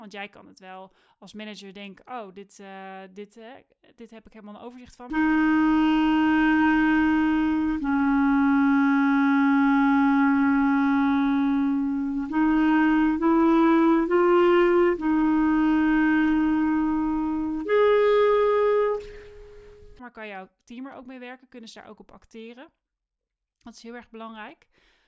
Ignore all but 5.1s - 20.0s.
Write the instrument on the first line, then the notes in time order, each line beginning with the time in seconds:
clarinet
5.10 D#4
7.80 C#4
12.29 D#4
13.18 E4
14.07 F4
14.97 D#4
17.65 G#4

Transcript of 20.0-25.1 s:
Maar kan jouw team er ook mee werken? Kunnen ze daar ook op acteren? Dat is heel erg belangrijk.